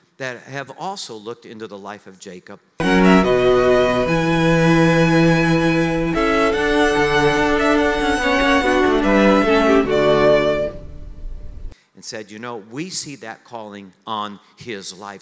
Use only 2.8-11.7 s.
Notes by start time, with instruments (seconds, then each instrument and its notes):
2.80 cello F#3, viola C#4, violin A#4 F#5
3.04 violin E5
3.23 cello B2, viola F#4, violin B4 D#5
4.06 cello E3, viola E4, violin G#5
6.14 cello C#4, violin A4 E5
6.52 cello D4, viola D4, violin F#5
6.97 cello D3
7.37 cello D4
7.59 violin E5
7.77 violin F#5
8.01 cello C#4
8.17 cello B3, viola C#4, violin C#5
8.41 cello A#3
8.61 cello B3, viola D4, violin F#4
8.85 cello A3
9.02 cello G3, violin B4 E5
9.42 cello A3, viola C#4, violin A4
9.67 violin G4
9.84 cello D3, viola A3, violin F#4 D5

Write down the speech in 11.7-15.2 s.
and said, you know, we see that calling on his life.